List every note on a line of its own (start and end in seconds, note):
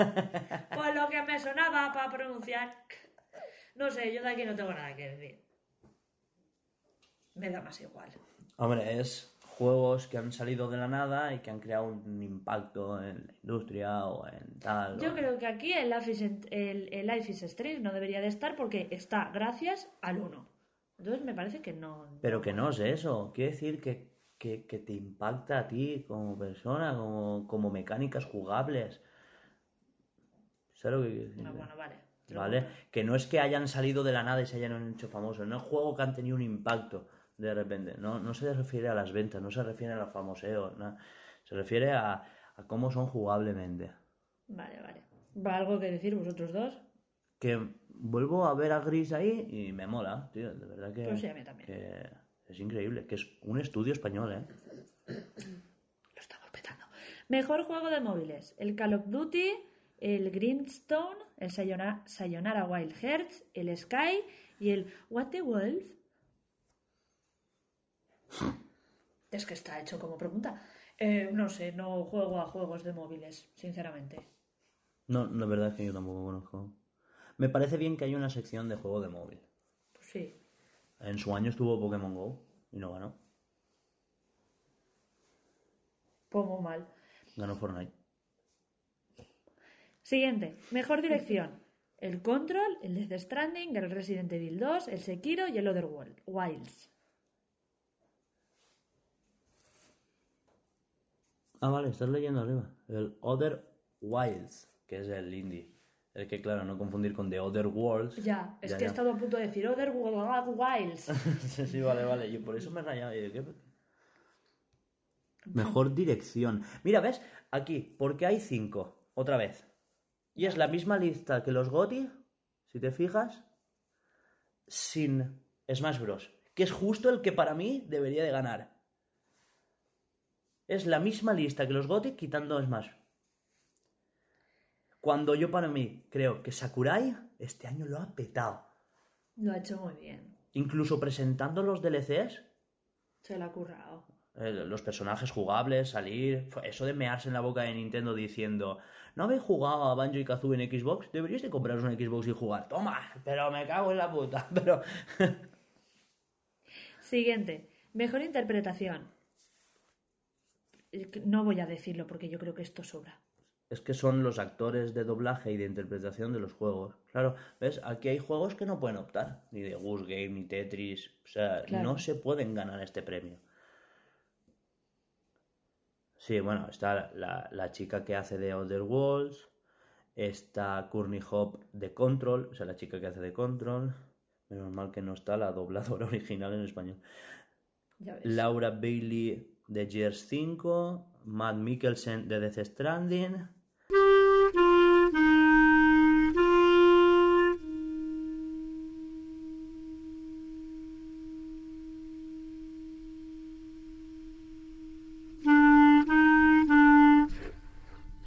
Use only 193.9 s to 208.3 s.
193.90 194.51 G4
194.54 195.11 F4
195.11 196.32 D#4
196.34 197.55 F4
197.55 205.43 D#4
205.43 206.04 D4
206.05 206.65 D#4
206.65 207.26 D4